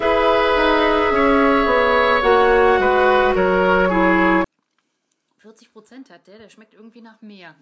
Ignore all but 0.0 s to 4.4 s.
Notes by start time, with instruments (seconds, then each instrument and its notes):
0.00 bassoon E4, clarinet G#4, oboe B4, flute E5
0.56 bassoon D#4
1.11 bassoon C#4, oboe C#5
1.65 bassoon B3
2.22 bassoon A#3, clarinet F#4, flute F#5
2.78 bassoon G#3, oboe B4
3.34 bassoon F#3, oboe A#4, flute C#5
3.88 clarinet E4, oboe G#4